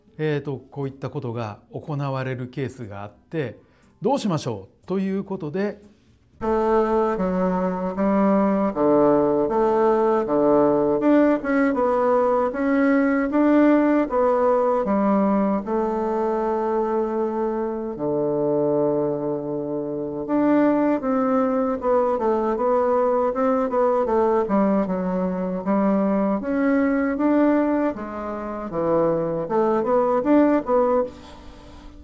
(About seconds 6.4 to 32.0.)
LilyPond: \new Staff \with { instrumentName = "bassoon" } { \time 4/4 \tempo 4 = 78 a4 fis4 g4 d4 | a4 d4 d'8 cis'8 b4 | cis'4 d'4 b4 g4 | a2. d4~ |
d2 d'4 c'4 | b8 a8 b4 c'8 b8 a8 g8 | fis4 g4 cis'4 d'4 | gis4 e4 a8 b8 d'8 b8 | }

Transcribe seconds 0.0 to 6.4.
えーと、こういったことが行われるケースがあってどうしましょう？ということで